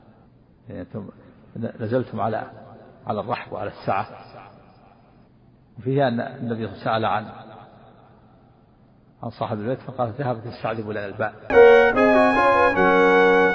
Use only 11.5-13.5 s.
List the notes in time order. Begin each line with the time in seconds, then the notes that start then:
11.50 A#3 A#4 C#5 F#5
11.93 C4 G#4 D#5 G#5
12.14 F#4
12.34 C#4 F4 C#5
12.53 B4
12.72 F#3 C#4 A#4 F#5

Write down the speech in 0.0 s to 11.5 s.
يعني أنتم نزلتم على على الرحب وعلى السعة. وفيه أن النبي سأل عن عن صاحب البيت فقال ذهبت تستعذب لنا الماء